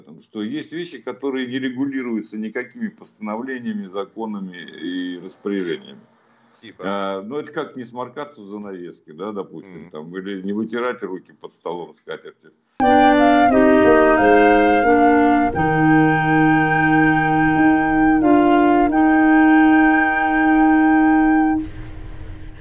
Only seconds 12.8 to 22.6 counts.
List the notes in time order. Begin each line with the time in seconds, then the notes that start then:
12.80 B3 D4 D5 G5
13.18 F5
13.48 C4 D#4 G4 D#5
13.84 A#3
14.16 G#3 C5 F5
14.82 A#3 D4 A#4
15.54 D#3 D#4 G5
17.55 D#4
18.20 D4 F4 F5
18.88 D#4 G5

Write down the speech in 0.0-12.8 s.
этом, что есть вещи, которые не регулируются никакими постановлениями, законами и распоряжениями. Типа. А, ну, это как не сморкаться в занавеске, да, допустим, mm. там, или не вытирать руки под столом с катертью.